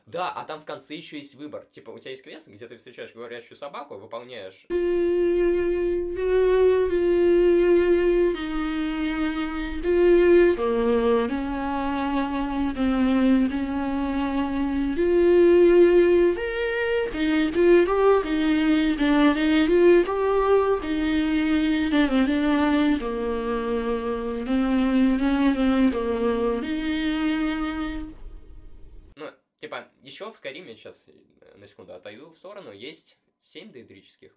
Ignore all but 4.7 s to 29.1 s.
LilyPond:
\new Staff \with { instrumentName = "viola" } { \time 4/4 \tempo 4 = 82 f'2 fis'4 f'4~ | f'4 dis'2 f'4 | ais4 cis'2 c'4 | cis'2 f'2 |
ais'4 dis'8 f'8 g'8 dis'4 d'8 | dis'8 f'8 g'4 dis'4. d'16 c'16 | d'4 ais2 c'4 | cis'8 c'8 ais4 dis'2 | }